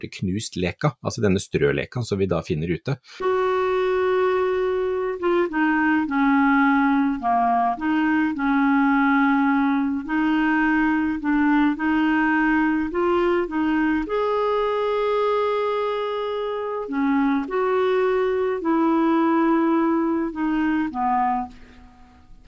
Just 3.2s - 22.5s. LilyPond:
\new Staff \with { instrumentName = "clarinet" } { \time 4/4 \tempo 4 = 105 fis'2.~ fis'8 f'8 | dis'4 cis'2 ais4 | dis'4 cis'2. | dis'2 d'4 dis'4~ |
dis'4 f'4 dis'4 gis'4~ | gis'1 | cis'4 fis'2 e'4~ | e'2 dis'4 b4 | }